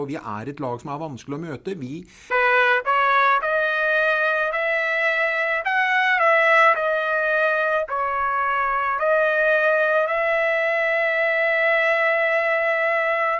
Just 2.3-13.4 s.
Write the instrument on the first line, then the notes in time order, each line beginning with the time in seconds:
trumpet
2.30 B4
2.85 C#5
3.41 D#5
4.52 E5
5.64 F#5
6.19 E5
6.74 D#5
7.88 C#5
8.99 D#5
10.07 E5